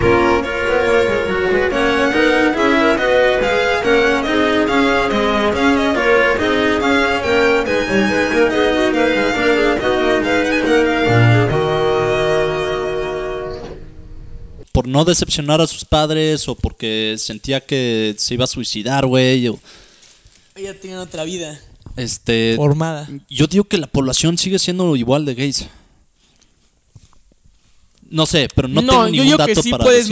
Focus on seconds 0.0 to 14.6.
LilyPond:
<<
  \new Staff \with { instrumentName = "violin" } { \time 4/4 \tempo 4 = 141 ais'4 cis''2. | fis''2 e''4 dis''4 | f''4 fis''4 dis''4 f''4 | dis''4 f''8 dis''8 cis''4 dis''4 |
f''4 g''4 gis''2 | dis''4 f''2 dis''4 | f''8 fis''16 gis''16 fis''8 f''4. dis''4~ | dis''1 | }
  \new Staff \with { instrumentName = "clarinet" } { \time 4/4 f'4 ais'2~ ais'8 b'8 | cis''4 ais'4 gis'8 ais'8 b'4~ | b'4 ais'4 gis'2~ | gis'2 ais'4 gis'4~ |
gis'4 ais'4 b'8 cis''8 b'8 ais'8 | gis'8 fis'8 b'4 ais'8 gis'8 fis'4 | b'4 ais'4. gis'8 fis'4~ | fis'1 | }
  \new Staff \with { instrumentName = "cello" } { \time 4/4 cis'4 f'2 fis'4 | cis'4 dis'4 e'4 fis'4 | gis'4 cis'4 dis'4 cis'4 | gis4 cis'4 f'4 dis'4 |
cis'2 dis'2~ | dis'2 d'4 dis'4~ | dis'2 d'4 ais4~ | ais1 | }
  \new Staff \with { instrumentName = "double bass" } { \time 4/4 ais4. b8 ais8 gis8 fis8 gis8 | ais4 b4 cis'4 b4 | gis4 ais4 c'4 cis'4 | c'4 cis'4 ais4 c'4 |
cis'4 ais4 gis8 g8 gis8 ais8 | b4 ais8 gis8 ais4 b8 ais8 | gis4 ais4 ais,4 dis4~ | dis1 | }
>>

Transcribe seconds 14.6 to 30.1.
Por no decepcionar a sus padres o porque sentía que se iba a suicidar, güey. o, Ella tiene otra vida Este, formada. yo digo que la población sigue siendo igual de gays. No sé, pero no, No, tengo yo ningún digo dato que sí para puedes decir